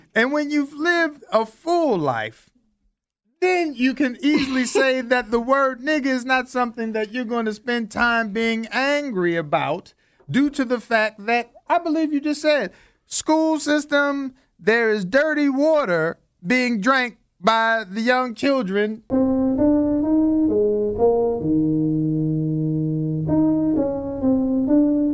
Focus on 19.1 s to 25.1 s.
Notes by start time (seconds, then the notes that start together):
19.10 C4
19.57 D4
20.02 D#4
20.48 G#3
20.98 A#3
21.40 D#3
23.28 D#4
23.76 C#4
24.21 C4
24.67 D4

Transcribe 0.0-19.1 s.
And when you've lived a full life, then you can easily say that the word nigga is not something that you're going to spend time being angry about due to the fact that I believe you just said school system, there is dirty water being drank by the young children.